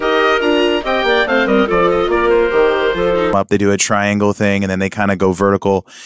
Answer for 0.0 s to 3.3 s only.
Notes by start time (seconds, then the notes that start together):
0.00 D#4 G4 A#4 D#5
0.40 D4 F4 A#5
0.83 C4 G4 D#5 G5
1.03 A#3 D5
1.26 A3 C4 C5 F5
1.45 G3 A#4 D#5
1.66 F3 F4 A4 D5
1.90 D#5
2.08 A#3 A#4 D5
2.29 C5
2.50 D#3 G4
2.94 F3 F4 A4
3.15 D#4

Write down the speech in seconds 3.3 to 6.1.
up. They do a triangle thing, and then they kind of go vertical,